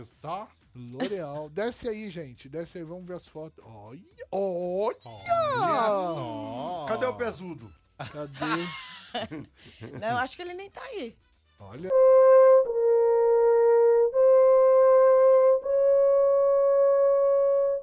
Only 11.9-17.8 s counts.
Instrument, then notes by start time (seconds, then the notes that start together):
horn
11.90 C5
12.65 A#4
14.12 C5
15.62 C#5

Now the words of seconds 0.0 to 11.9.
só? L'Oréal. Desce aí, gente. Desce aí, vamos ver as fotos. Olha! Olha! Só. Cadê o pesudo? Cadê? Não, eu acho que ele nem tá aí. Olha